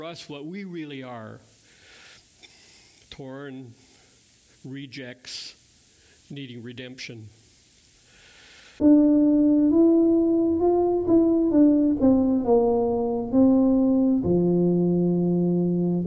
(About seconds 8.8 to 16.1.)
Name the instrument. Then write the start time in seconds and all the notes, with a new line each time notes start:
tuba
8.80 D4
9.70 E4
10.60 F4
11.07 E4
11.51 D4
12.00 C4
12.44 A#3
13.32 C4
14.23 F3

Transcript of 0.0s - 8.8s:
us what we really are. Torn rejects needing redemption.